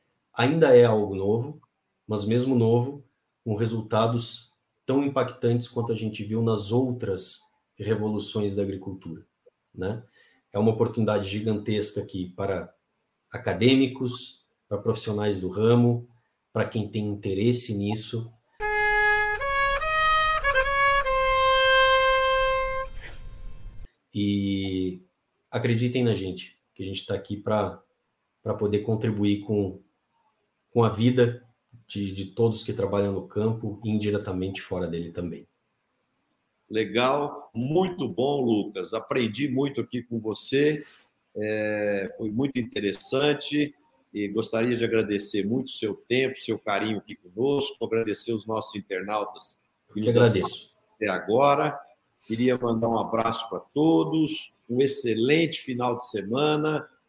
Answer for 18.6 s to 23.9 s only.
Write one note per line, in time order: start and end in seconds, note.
18.60 19.39 G#4
19.39 19.80 C#5
19.80 20.40 D#5
20.43 20.53 C#5
20.53 20.63 C5
20.63 21.03 C#5
21.04 22.85 C5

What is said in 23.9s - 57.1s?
E acreditem na gente, que a gente está aqui para poder contribuir com, com a vida de, de todos que trabalham no campo e indiretamente fora dele também. Legal, muito bom, Lucas. Aprendi muito aqui com você, é, foi muito interessante e gostaria de agradecer muito o seu tempo, seu carinho aqui conosco, agradecer os nossos internautas. Que nos assistiram até agora. Queria mandar um abraço para todos, um excelente final de semana,